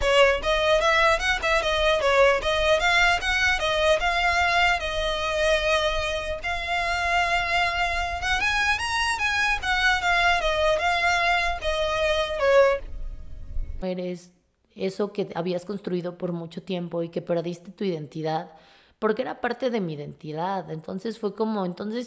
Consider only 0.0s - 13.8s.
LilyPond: \new Staff \with { instrumentName = "violin" } { \time 4/4 \tempo 4 = 150 cis''4 dis''4 e''4 fis''8 e''8 | dis''4 cis''4 dis''4 f''4 | fis''4 dis''4 f''2 | dis''1 |
f''1~ | f''8 fis''8 gis''4 ais''4 gis''4 | fis''4 f''4 dis''4 f''4~ | f''4 dis''2 cis''4 | }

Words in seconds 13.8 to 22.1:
eres eso que habías construido por mucho tiempo y que perdiste tu identidad porque era parte de mi identidad. Entonces fue como, entonces